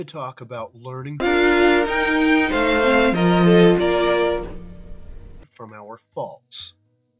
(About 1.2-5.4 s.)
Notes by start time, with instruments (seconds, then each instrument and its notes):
1.20 cello D4, viola F4, violin A#4 F5
1.86 viola D#4, cello D#4, violin G5
2.49 cello A3, violin C5 F5
2.83 viola C4
3.12 cello F3, viola F4, violin A#4 D#5
3.45 violin A4
3.79 cello A#3, violin A#4 D5